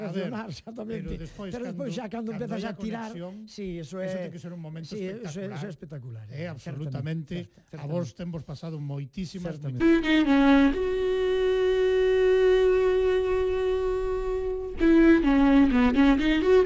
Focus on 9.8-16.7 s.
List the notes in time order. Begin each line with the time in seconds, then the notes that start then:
9.80 E4
10.03 D#4
10.25 C#4
10.73 F#4
14.80 E4
15.23 C#4
15.71 B3
15.95 C#4
16.18 D#4
16.42 F#4